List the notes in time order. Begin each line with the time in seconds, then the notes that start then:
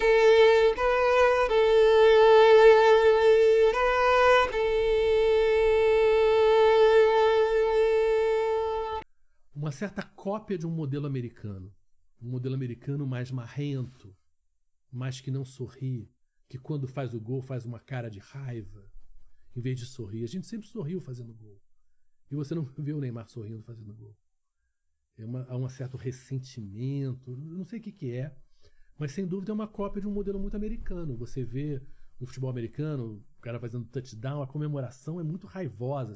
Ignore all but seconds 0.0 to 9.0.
0.00 A4
0.76 B4
1.49 A4
3.73 B4
4.52 A4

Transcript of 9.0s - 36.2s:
uma certa cópia de um modelo americano. Um modelo americano mais marrento, mas que não sorri, que quando faz o gol faz uma cara de raiva, em vez de sorrir. A gente sempre sorriu fazendo gol. E você não vê o Neymar sorrindo fazendo gol. É uma, há um certo ressentimento, não sei o que, que é, mas sem dúvida é uma cópia de um modelo muito americano. Você vê no futebol americano, o cara fazendo touchdown, a comemoração é muito raivosa.